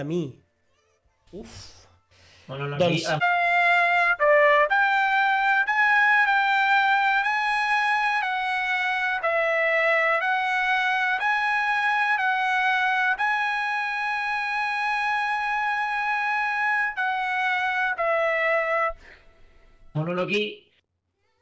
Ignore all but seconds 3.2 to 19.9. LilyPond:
\new Staff \with { instrumentName = "trumpet" } { \time 4/4 \tempo 4 = 122 f''2 d''4 g''4~ | g''4 gis''4~ gis''16 g''4.~ g''16~ | g''16 gis''2 fis''4.~ fis''16~ | fis''16 e''2 fis''4.~ fis''16~ |
fis''16 gis''2 fis''4.~ fis''16~ | fis''16 gis''2.~ gis''8.~ | gis''1 | fis''2 e''2 | }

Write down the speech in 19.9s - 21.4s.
Mononoki...